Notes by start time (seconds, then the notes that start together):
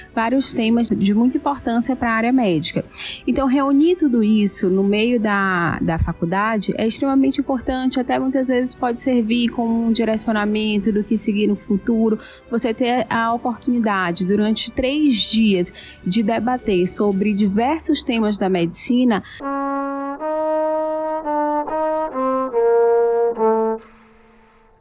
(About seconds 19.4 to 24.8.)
19.40 C#4
20.19 D#4
21.23 D4
21.69 D#4
22.12 C4
22.51 A#3
23.36 A3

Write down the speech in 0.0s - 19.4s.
vários temas de muita importância para a área médica. Então, reunir tudo isso no meio da, da faculdade é extremamente importante, até muitas vezes pode servir como um direcionamento do que seguir no futuro, você ter a oportunidade durante três dias de debater sobre diversos temas da medicina